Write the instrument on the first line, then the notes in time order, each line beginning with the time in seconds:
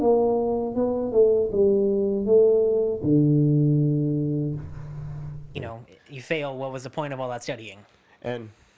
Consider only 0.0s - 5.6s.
tuba
0.00 A#3
0.75 B3
1.12 A3
1.52 G3
2.25 A3
3.03 D3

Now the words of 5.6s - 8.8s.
you know, you fail, what was the point of all that studying? And